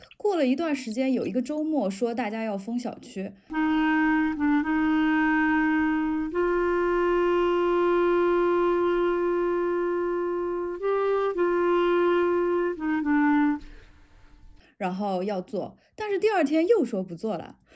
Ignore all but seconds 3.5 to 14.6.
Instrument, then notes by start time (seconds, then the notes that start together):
clarinet
3.50 D#4
4.36 D4
4.62 D#4
6.31 F4
10.79 G4
11.35 F4
12.76 D#4
13.01 D4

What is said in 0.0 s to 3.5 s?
过了一段时间，有一个周末说大家要封小区，